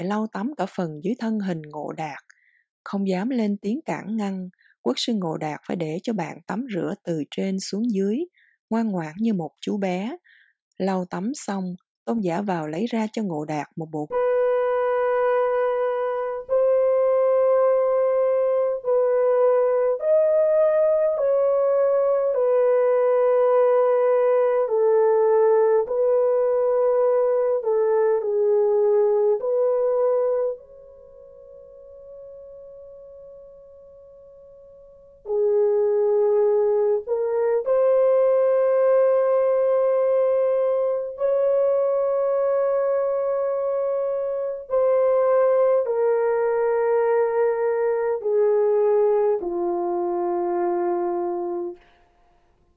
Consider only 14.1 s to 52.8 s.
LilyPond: \new Staff \with { instrumentName = "horn" } { \time 4/4 \tempo 4 = 51 b'2 c''2 | b'4 dis''4 cis''4 b'4~ | b'4 a'4 b'4. a'8 | gis'4 b'4 cis''2~ |
cis''2 gis'4. ais'8 | c''2. cis''4~ | cis''2 c''4 ais'4~ | ais'4 gis'4 f'2 | }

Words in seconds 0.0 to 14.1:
lau tắm cả phần dưới thân hình ngộ đạt. Không dám lên tiếng cản ngăn, quốc sư ngộ đạt phải để cho bạn tắm rửa từ trên xuống dưới, ngoan ngoãn như một chú bé. Lau tắm xong, tôn giả vào lấy ra cho ngộ đạt một bộ